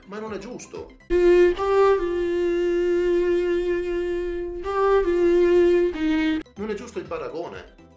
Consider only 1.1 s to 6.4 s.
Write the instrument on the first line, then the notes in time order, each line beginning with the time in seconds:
viola
1.10 F4
1.57 G4
1.98 F4
4.64 G4
5.04 F4
5.94 D#4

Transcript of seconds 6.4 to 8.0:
Non è giusto il paragone.